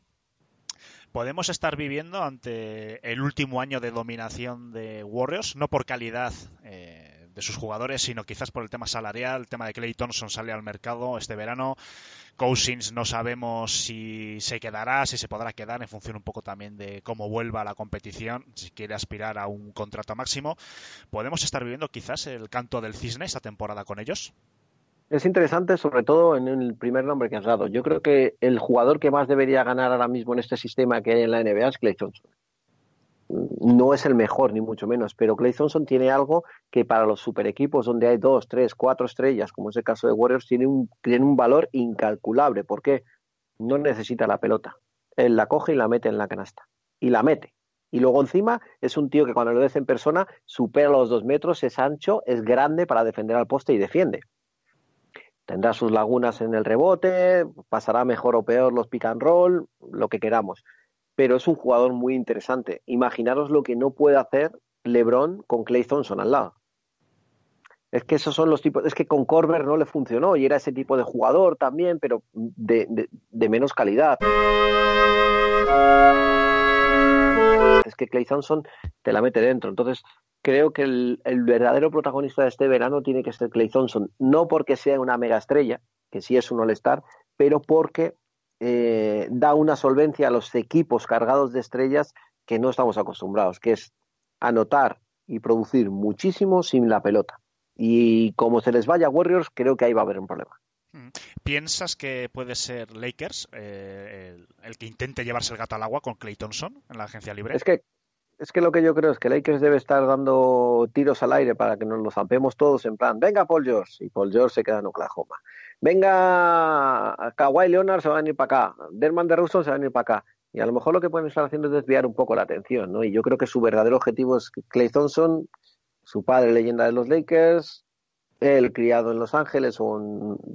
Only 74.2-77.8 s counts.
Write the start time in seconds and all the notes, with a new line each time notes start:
74.20 G#3 G#4 C5 D#5
75.66 C#3 C#5 F5
76.12 E5
76.87 C#4
77.34 A3 A4
77.59 G4 B4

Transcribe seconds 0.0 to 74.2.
Podemos estar viviendo ante el último año de dominación de Warriors, no por calidad eh, de sus jugadores, sino quizás por el tema salarial, el tema de Clay Thompson sale al mercado este verano, Cousins no sabemos si se quedará, si se podrá quedar en función un poco también de cómo vuelva la competición, si quiere aspirar a un contrato máximo. ¿Podemos estar viviendo quizás el canto del cisne esta temporada con ellos? Es interesante, sobre todo en el primer nombre que has dado. Yo creo que el jugador que más debería ganar ahora mismo en este sistema que hay en la NBA es Clay Thompson no es el mejor, ni mucho menos, pero Clay Thompson tiene algo que para los super equipos donde hay dos, tres, cuatro estrellas, como es el caso de Warriors, tiene un, tiene un valor incalculable. porque No necesita la pelota. Él la coge y la mete en la canasta. Y la mete. Y luego encima es un tío que cuando lo ves en persona supera los dos metros, es ancho, es grande para defender al poste y defiende. Tendrá sus lagunas en el rebote, pasará mejor o peor los pick and roll, lo que queramos pero es un jugador muy interesante. Imaginaros lo que no puede hacer LeBron con Clay Thompson al lado. Es que esos son los tipos, es que con Corber no le funcionó y era ese tipo de jugador también, pero de, menos calidad.